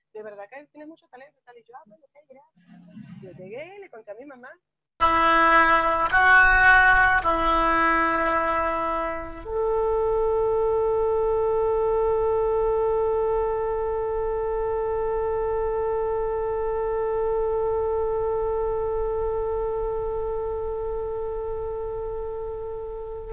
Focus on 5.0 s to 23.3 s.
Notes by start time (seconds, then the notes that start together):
5.00 E4
6.11 F#4
7.22 E4
9.44 A4